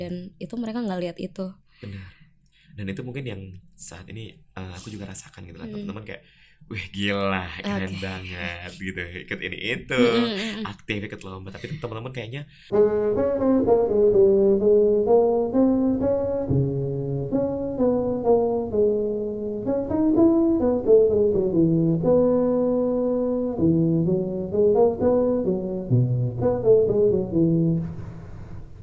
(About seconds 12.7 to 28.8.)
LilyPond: \new Staff \with { instrumentName = "tuba" } { \time 4/4 \tempo 4 = 127 gis4 cis'8 c'8 ais8 gis8 g4 | gis4 ais4 c'4 cis'4 | cis4.~ cis16 cis'4 b4 ais16~ | ais8. gis2 cis'8 dis'8 e'16~ |
e'8. b8 a8 gis8 fis8 e4 b16~ | b2. e4 | fis4 gis8 ais8 b4 fis4 | b,4 b8 a8 gis8 fis8 e4 | }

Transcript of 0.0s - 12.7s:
dan itu mereka nggak lihat itu. benar dan itu mungkin yang saat ini uh, aku juga rasakan gitu kan teman-teman kayak wih gila keren Oke. banget gitu ikut ini itu Mm-mm. aktif ikut lomba tapi teman-teman kayaknya